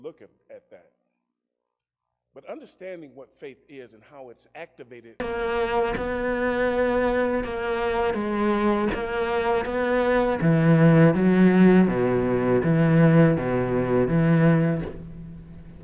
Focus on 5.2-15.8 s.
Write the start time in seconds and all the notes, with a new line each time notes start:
5.20 A#3
5.96 B3
7.44 A#3
8.14 G#3
8.93 A#3
9.65 B3
10.41 E3
11.14 F#3
11.87 B2
12.63 E3
13.37 B2
14.07 E3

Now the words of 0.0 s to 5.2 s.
look at, at that. But understanding what faith is and how it's activated